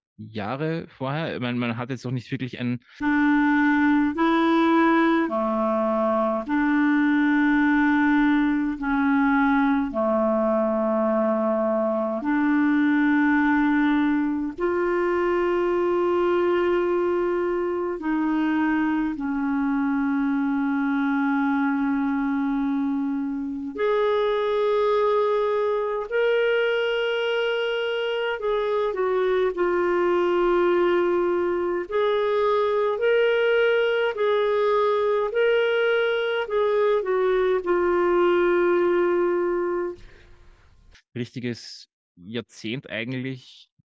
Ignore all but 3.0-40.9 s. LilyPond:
\new Staff \with { instrumentName = "clarinet" } { \time 4/4 \tempo 4 = 52 d'4 e'4 a4 d'4~ | d'4 cis'4 a2 | d'2 f'2~ | f'4 dis'4 cis'2~ |
cis'2 gis'2 | ais'2 gis'8 fis'8 f'4~ | f'4 gis'4 ais'4 gis'4 | ais'4 gis'8 fis'8 f'2 | }